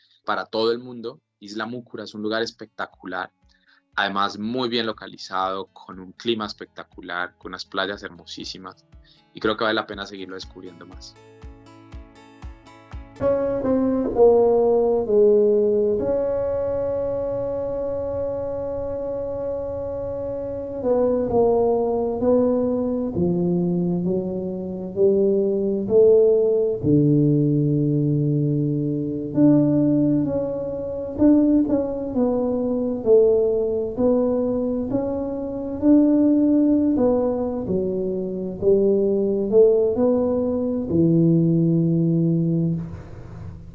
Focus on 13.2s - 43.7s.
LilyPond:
\new Staff \with { instrumentName = "tuba" } { \time 4/4 \tempo 4 = 65 cis'8 c'8 ais4 gis4 cis'4~ | cis'1~ | cis'16 b8 ais4 b4 f4 fis16~ | fis8. g4 a4 d4~ d16~ |
d4. d'4 cis'4 d'8 | cis'8 b4 a4 b4 cis'8~ | cis'8 d'4~ d'16 b8. fis4 g8~ | g8 a8 b4 e2 | }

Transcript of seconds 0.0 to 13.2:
para todo el mundo. Isla Múcura es un lugar espectacular, además muy bien localizado, con un clima espectacular, con unas playas hermosísimas y creo que vale la pena seguirlo descubriendo más.